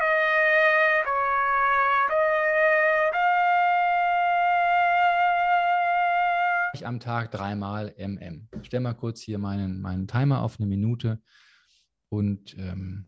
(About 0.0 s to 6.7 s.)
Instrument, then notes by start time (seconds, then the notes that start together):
trumpet
0.00 D#5
1.05 C#5
2.08 D#5
3.12 F5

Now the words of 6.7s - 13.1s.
ich am Tag dreimal MM. Ich stelle mal kurz hier meinen, meinen Timer auf eine Minute. Und ähm,